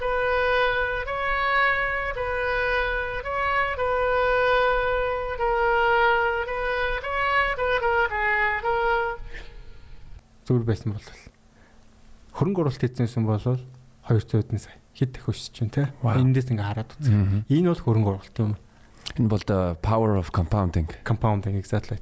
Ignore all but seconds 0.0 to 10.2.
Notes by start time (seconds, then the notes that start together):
0.00 B4
1.06 C#5
2.15 B4
3.23 C#5
3.77 B4
5.38 A#4
6.46 B4
7.02 C#5
7.57 B4
7.81 A#4
8.10 G#4
8.62 A#4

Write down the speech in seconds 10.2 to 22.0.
зүгээр байсан бол хөрөнгө оруулалт хийсэн бол 200 хэдэн сая хэд их өсөж чинь те. Эндээс ингээ хараад үзье. Энэ бол хөрөнгө оруулалт юм. Энэ бол the power of compounding. Compounding exactly.